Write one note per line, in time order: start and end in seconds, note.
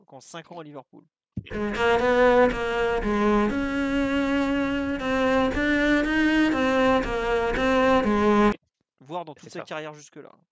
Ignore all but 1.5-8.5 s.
1.53 1.75 G#3
1.75 1.99 A#3
1.99 2.50 B3
2.52 3.02 A#3
3.02 3.50 G#3
3.50 5.00 C#4
5.00 5.50 C4
5.54 6.04 D4
6.04 6.52 D#4
6.52 7.02 C4
7.03 7.54 A#3
7.56 8.04 C4
8.04 8.52 G#3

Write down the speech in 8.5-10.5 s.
Voire dans toute sa carrière jusque-là.